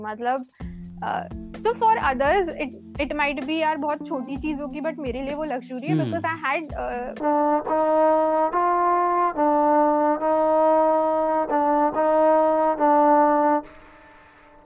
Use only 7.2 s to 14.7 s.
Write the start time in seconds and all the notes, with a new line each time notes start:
7.20 D4
7.68 D#4
8.52 F4
9.35 D4
10.20 D#4
11.49 D4
11.95 D#4
12.77 D4